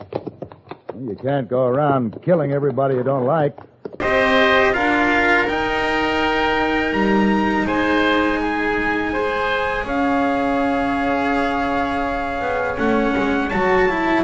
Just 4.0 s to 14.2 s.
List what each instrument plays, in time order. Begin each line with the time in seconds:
4.00 double bass C4, cello G4, oboe C5, trumpet D#5
4.72 double bass D4, cello F4, oboe A#4, trumpet F5
5.48 double bass D#4, cello D#4, trumpet G5
6.92 double bass G3, trumpet A#5
7.66 double bass G#3, oboe C5, trumpet G#5
8.41 oboe G#4
9.12 cello G#4, oboe C5
9.84 double bass C#4, oboe C#5, trumpet F5
12.40 double bass B3
12.77 double bass A3, cello C#4, trumpet F#5
13.16 double bass G#3
13.49 double bass F#3, cello F#4, trumpet A5
13.88 cello E4